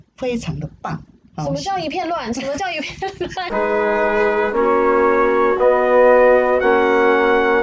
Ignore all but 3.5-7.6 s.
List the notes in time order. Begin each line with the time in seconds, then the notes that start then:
3.50 G#3 D#4 G#4 B4
4.52 A#3 C#4 F#4 C#5
5.58 B3 D#5
6.60 A#3 C#4 F#5